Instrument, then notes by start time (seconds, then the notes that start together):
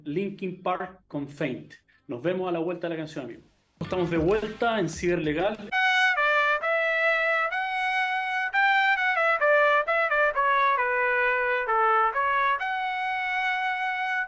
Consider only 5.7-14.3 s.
trumpet
5.71 F#5
6.16 D5
6.61 E5
7.50 F#5
8.52 G5
8.96 F#5
9.16 E5
9.40 D5
9.86 E5
10.09 D5
10.35 C#5
10.77 B4
11.67 A4
12.13 C#5
12.59 F#5